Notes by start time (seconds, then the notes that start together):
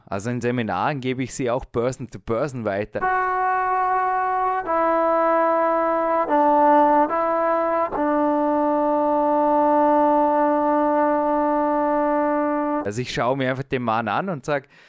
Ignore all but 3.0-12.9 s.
3.00 F#4
4.65 E4
6.28 D4
7.08 E4
7.95 D4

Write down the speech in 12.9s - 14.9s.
Also ich schaue mir einfach den Mann an und sage,